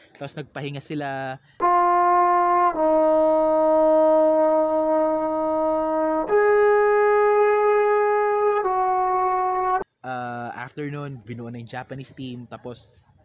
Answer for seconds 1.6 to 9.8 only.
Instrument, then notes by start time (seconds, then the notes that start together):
trombone
1.60 F4
2.74 D#4
6.28 G#4
8.63 F#4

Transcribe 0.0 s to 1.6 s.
Tapos nagpahinga sila